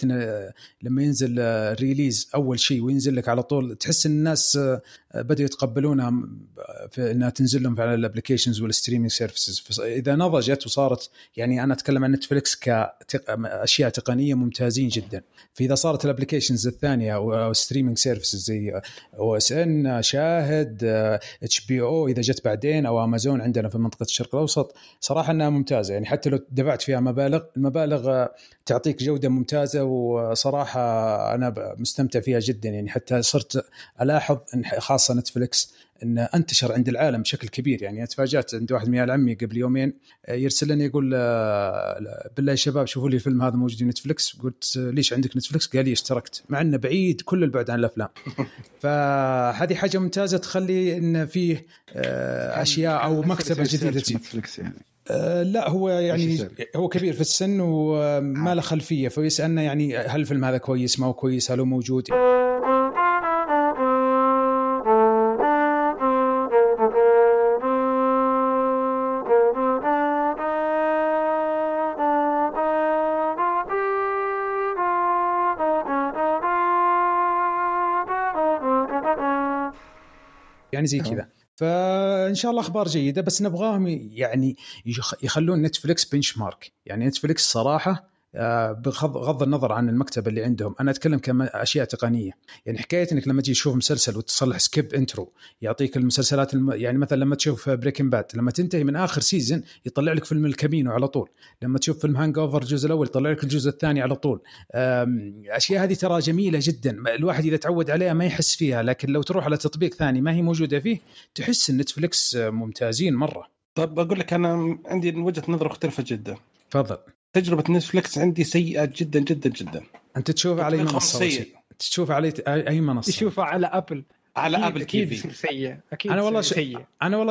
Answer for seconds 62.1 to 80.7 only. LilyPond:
\new Staff \with { instrumentName = "trombone" } { \time 4/4 \tempo 4 = 109 b4 c'8 f'8 e'8 d'8 c'4~ | c'4 a4 d'4 c'4 | ais8 a16 ais4~ ais16 c'2~ | c'4 ais8 c'8 d'4 dis'4~ |
dis'2 d'4 dis'4~ | dis'8 f'8 g'2 f'4~ | f'8 dis'8 cis'8 dis'8 f'2~ | f'4 fis'8 dis'8 c'8 cis'16 dis'16 cis'4 | }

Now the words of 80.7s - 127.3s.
يعني زي كذا. فإن شاء الله أخبار جيدة بس نبغاهم يعني يخلون Netflix benchmark يعني Netflix صراحة بغض النظر عن المكتبه اللي عندهم. أنا أتكلم كأشياء تقنية. يعني حكاية إنك لما تجي تشوف مسلسل وتصلح skip intro يعطيك المسلسلات الم... يعني مثلا لما تشوف Breaking Bad لما تنتهي من آخر season يطلع لك فيلم El Camino على طول. لما تشوف فيلم Hangover الجزء الأول يطلع لك الجزء الثاني على طول. أشياء هذه ترى جميلة جدا. الواحد إذا تعود عليها ما يحس فيها لكن لو تروح على تطبيق ثاني ما هي موجودة فيه تحس إن Netflix ممتازين مرة. طب أقول لك أنا عندي وجهة نظر مختلفة جدا. تفضل. تجربة Netflix عندي سيئة جدا جدا جدا. أنت تشوفها على اي منصة تشوفها على اي منصة؟ تشوفها على Apple على أكيد Apple أكيد TV يصير في سيء. أكيد أنا والله ش... سيء. أنا والله